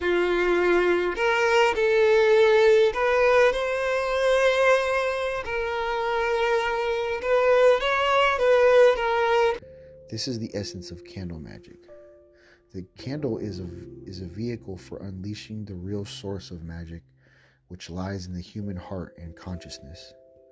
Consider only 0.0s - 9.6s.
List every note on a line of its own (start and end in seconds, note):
0.01 1.15 F4
1.15 1.74 A#4
1.75 2.93 A4
2.93 3.52 B4
3.52 5.43 C5
5.44 7.21 A#4
7.21 7.80 B4
7.80 8.38 C#5
8.38 8.96 B4
8.96 9.55 A#4